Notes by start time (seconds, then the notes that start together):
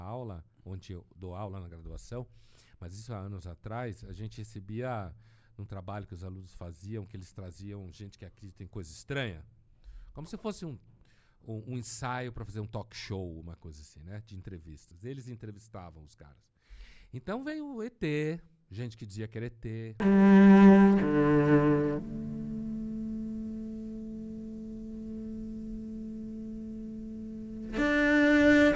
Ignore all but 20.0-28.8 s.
20.00 G3
21.01 D3
21.98 A3
27.77 D4